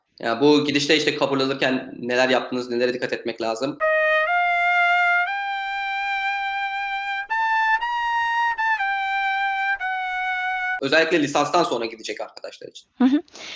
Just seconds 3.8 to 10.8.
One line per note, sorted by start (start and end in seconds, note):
3.80 4.26 D#5
4.26 5.26 F5
5.26 7.26 G5
7.29 7.79 A5
7.80 8.55 A#5
8.57 8.78 A5
8.78 9.78 G5
9.79 10.79 F#5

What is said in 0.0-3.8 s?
ya bu gidişte işte kabul alırken neler yaptınız, nelere dikkat etmek lazım?